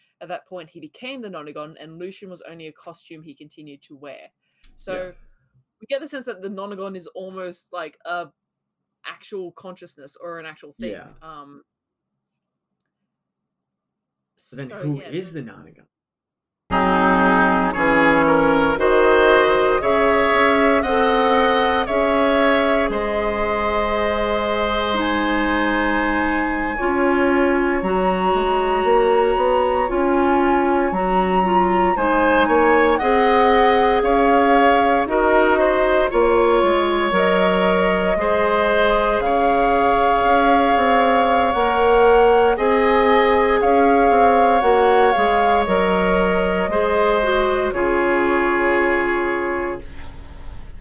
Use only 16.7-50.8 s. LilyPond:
<<
  \new Staff \with { instrumentName = "flute" } { \time 4/4 \tempo 4 = 58 gis'4 cis''4 dis''4 e''4 | fis''4 e''4 dis''2 | gis''2~ gis''8. ais''4~ ais''16~ | ais''8. gis''4 ais''4 gis''4 fis''16~ |
fis''8. f''4 dis''4 cis''4 dis''16~ | dis''4.~ dis''16 f''2~ f''16 | fis''4 gis''4 f''4 fis''8 f''8 | dis''2 cis''2 | }
  \new Staff \with { instrumentName = "oboe" } { \time 4/4 dis'4 gis'8 ais'8 c''4 cis''4 | dis''4 cis''4 c''2~ | c''4.~ c''16 cis''2~ cis''16~ | cis''2~ cis''8. c''8 cis''8 dis''16~ |
dis''8. cis''4 ais'8 c''8 cis''4~ cis''16~ | cis''8. c''4 cis''2~ cis''16~ | cis''4 dis''4 cis''2~ | cis''4 c''4 gis'2 | }
  \new Staff \with { instrumentName = "clarinet" } { \time 4/4 c'4 cis'4 fis'4 gis'4 | a'4 gis'2. | dis'4.~ dis'16 f'4 fis'4~ fis'16~ | fis'8. f'4 fis'8 f'8 dis'4 gis'16~ |
gis'4.~ gis'16 fis'4 f'4 ais'16~ | ais'8. gis'2.~ gis'16 | ais'4 gis'2 fis'8 gis'8 | ais'4 gis'8 fis'8 f'2 | }
  \new Staff \with { instrumentName = "bassoon" } { \time 4/4 fis4 e4 dis4 cis8 cis'8 | c'4 cis'4 gis2~ | gis4.~ gis16 cis'4 fis8 gis8 ais16~ | ais16 b8 cis'4 fis4 gis8 ais8 c'16~ |
c'8. cis'4 dis'4 ais8 gis8 fis16~ | fis8. gis4 cis4 cis'8 c'8. | ais4 c'4 cis'8 c'8 ais8 gis8 | fis4 gis4 cis2 | }
>>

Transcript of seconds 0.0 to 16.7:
At that point, he became the Nonagon, and Lucien was only a costume he continued to wear. So Yes. we get the sense that the Nonagon is almost like a actual consciousness or an actual thing. Yeah. Um. But then so, who yeah, is the Nonagon?